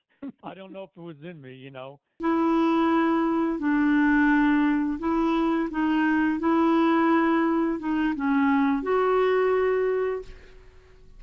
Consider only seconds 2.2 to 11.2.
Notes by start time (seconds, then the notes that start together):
2.20 E4
3.59 D4
4.99 E4
5.70 D#4
6.39 E4
7.79 D#4
8.15 C#4
8.82 F#4